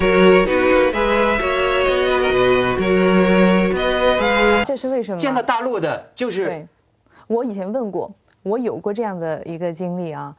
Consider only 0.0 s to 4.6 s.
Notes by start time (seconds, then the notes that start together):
0.00 F#3 F#4 A#4 C#5
0.44 B3 D#4 F#4 B4
0.72 A#3
0.92 G#3 G#4 B4 E5
1.38 A#3 F#4 C#5
1.83 B3 D#5
2.08 B4
2.20 A#4
2.30 B2 B4
2.78 F#3 A#4 C#5
3.72 B3 B4 D#5
4.17 G#3 G#4 F5